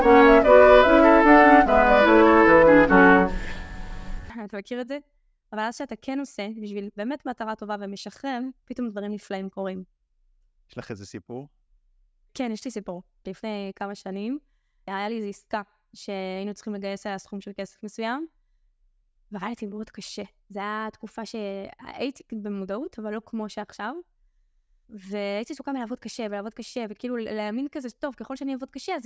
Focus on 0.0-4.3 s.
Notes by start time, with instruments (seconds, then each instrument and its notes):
0.00 bassoon A#3, clarinet C#4, oboe C#5, flute F#5
0.26 flute E5
0.42 bassoon B3, clarinet F#4, oboe B4, flute D5
0.82 bassoon C#4, clarinet E4, flute E5
1.03 oboe A4
1.23 bassoon D4, clarinet D4, flute F#5
1.42 clarinet C#4
1.65 bassoon G#3, clarinet B3, oboe B4, flute E5
1.87 flute D5
2.01 bassoon A3, clarinet E4, flute C#5
2.24 oboe A4
2.45 bassoon E3, flute B4
2.65 clarinet D4, oboe G#4
2.84 bassoon F#3, clarinet C#4, oboe F#4, flute A4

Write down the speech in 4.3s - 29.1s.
אתה מכיר את זה? אבל אז שאתה כן עושה, בשביל באמת מטרה טובה ומשחרר, פתאום דברים נפלאים קורים. יש לך איזה סיפור? כן, יש לי סיפור. לפני כמה שנים, היה לי איזו עסקה שהיינו צריכים לגייס עליה סכום של כסף מסוים, והיה לי מאוד קשה. זו הייתה תקופה שהייתי במודעות, אבל לא כמו שעכשיו. והייתי עסוקה מלעבוד קשה, ולעבוד קשה, וכאילו להאמין כזה, טוב, ככל שאני אעבוד קשה, אז